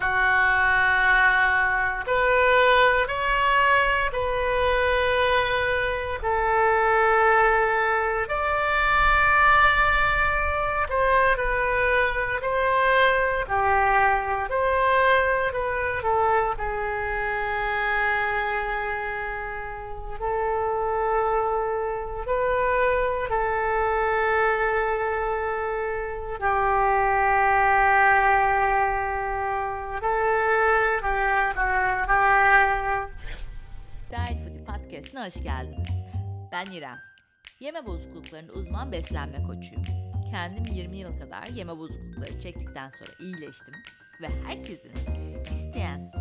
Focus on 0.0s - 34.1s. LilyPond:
\new Staff \with { instrumentName = "oboe" } { \time 4/4 \tempo 4 = 58 fis'2 b'4 cis''4 | b'2 a'2 | d''2~ d''8 c''8 b'4 | c''4 g'4 c''4 b'8 a'8 |
gis'2.~ gis'8 a'8~ | a'4. b'4 a'4.~ | a'4. g'2~ g'8~ | g'4 a'4 g'8 fis'8 g'4 | }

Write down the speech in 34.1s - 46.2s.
Diet Foodie Podcast'ına hoş geldiniz. Ben İrem. Yeme bozukluklarında uzman beslenme koçuyum. Kendim 20 yıl kadar yeme bozuklukları çektikten sonra iyileştim ve herkesin, isteyen